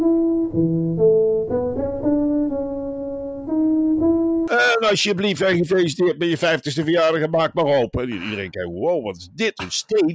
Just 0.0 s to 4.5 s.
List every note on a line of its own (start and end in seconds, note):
0.00 0.50 E4
0.53 0.97 E3
0.97 1.47 A3
1.49 1.74 B3
1.76 2.01 C#4
2.02 2.49 D4
2.49 3.47 C#4
3.47 3.97 D#4
4.00 4.48 E4